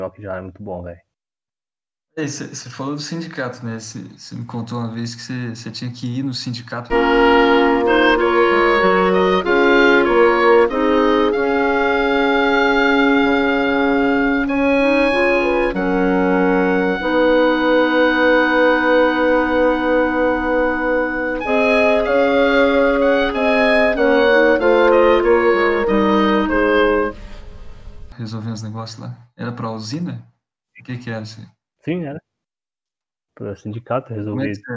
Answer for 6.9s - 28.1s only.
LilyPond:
<<
  \new Staff \with { instrumentName = "oboe" } { \time 4/4 \tempo 4 = 95 ais'4. c''8 cis''4. dis''8 | f''4 cis''4 dis''4 f''4~ | f''1 | gis''2 fis''2~ |
fis''1~ | fis''2. gis''4 | f''4. fis''8 gis''4 fis''4 | f''8 dis''8 cis''4 dis''4 c''4 | }
  \new Staff \with { instrumentName = "horn" } { \time 4/4 f'2 ais'2 | gis'4 ais'4 gis'2~ | gis'1 | cis''4. b'8 ais'2 |
b'1~ | b'2. dis''4 | cis''2 dis''4 cis''4 | c''4 ais'2 gis'4 | }
  \new Staff \with { instrumentName = "clarinet" } { \time 4/4 cis'4. dis'8 f'4 fis'4 | f'2 dis'4 cis'4~ | cis'1~ | cis'8 dis'8 f'4 cis'2 |
dis'1~ | dis'2. gis'4~ | gis'2. cis'8 dis'8 | f'2 dis'2 | }
  \new Staff \with { instrumentName = "bassoon" } { \time 4/4 ais2~ ais8 gis8 fis4 | cis'4 ais4 c'4 cis'4~ | cis'2 cis2 | cis'4 cis4 fis2 |
b1~ | b2. c'4 | cis'2 c'4 ais4 | a4 ais8 gis8 g4 gis4 | }
>>